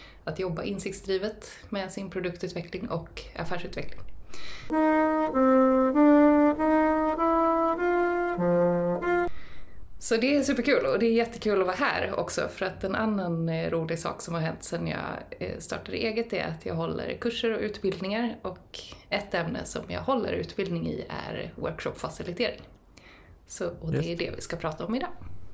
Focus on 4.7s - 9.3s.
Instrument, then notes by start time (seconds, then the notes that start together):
bassoon
4.70 D#4
5.32 C4
5.92 D4
6.58 D#4
7.17 E4
7.77 F4
8.37 F3
9.01 F4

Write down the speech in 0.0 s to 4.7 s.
att jobba insiktsdrivet med sin produktutveckling och affärsutveckling.